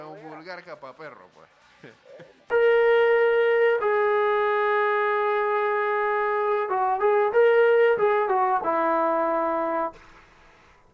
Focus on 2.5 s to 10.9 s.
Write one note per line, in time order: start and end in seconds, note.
2.50 3.79 A#4
3.80 6.69 G#4
6.69 7.00 F#4
7.00 7.32 G#4
7.32 7.97 A#4
7.98 8.28 G#4
8.28 8.61 F#4
8.63 9.92 E4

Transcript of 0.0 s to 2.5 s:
es un veas, vulgar capaperro, pues.